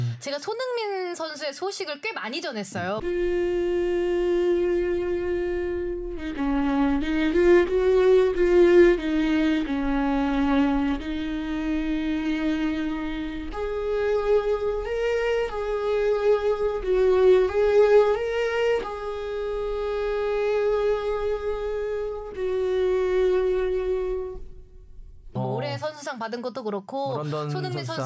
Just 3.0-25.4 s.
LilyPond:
\new Staff \with { instrumentName = "viola" } { \time 4/4 \tempo 4 = 90 f'1~ | f'8. dis'16 cis'4 dis'8 f'8 fis'4 | f'4 dis'4 cis'2 | dis'2.~ dis'8. gis'16~ |
gis'4.~ gis'16 ais'4 gis'4~ gis'16~ | gis'8. fis'4 gis'4 ais'4 gis'16~ | gis'1~ | gis'4 fis'2. | }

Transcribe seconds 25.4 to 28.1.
뭐 어. 올해 선수상 받은 것도 그렇고 손흥민 선수상?